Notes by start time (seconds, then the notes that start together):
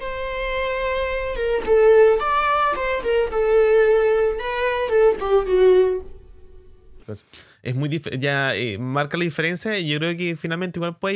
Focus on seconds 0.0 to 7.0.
0.00 C5
1.35 A#4
1.65 A4
2.19 D5
2.75 C5
3.03 A#4
3.30 A4
4.39 B4
4.88 A4
5.19 G4
5.46 F#4